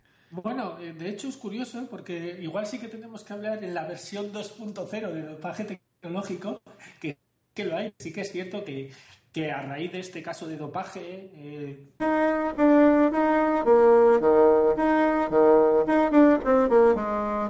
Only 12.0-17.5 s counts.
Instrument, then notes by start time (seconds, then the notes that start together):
bassoon
12.00 D#4
12.57 D4
13.11 D#4
13.64 A#3
14.20 D#3
14.76 D#4
15.30 D#3
15.86 D#4
16.11 D4
16.44 C4
16.69 A#3
16.94 G#3